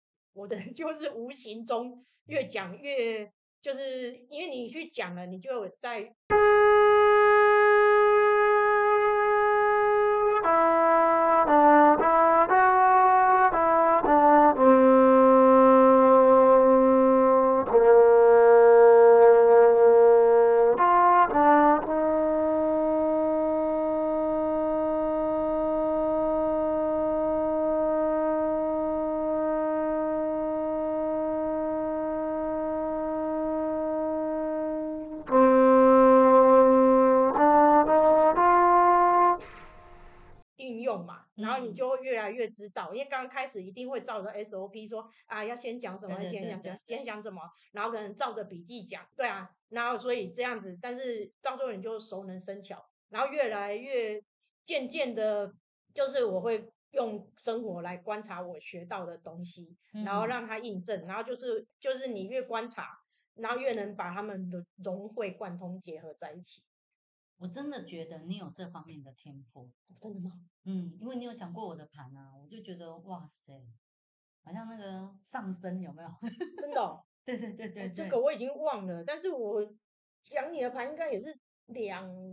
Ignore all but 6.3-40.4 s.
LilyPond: \new Staff \with { instrumentName = "trombone" } { \time 4/4 \tempo 4 = 58 gis'1 | e'4 d'8 e'8 fis'4 e'8 d'8 | c'2. ais4~ | ais2 f'8 d'8 dis'4~ |
dis'1~ | dis'1~ | dis'1 | c'2 d'8 dis'8 f'4 | }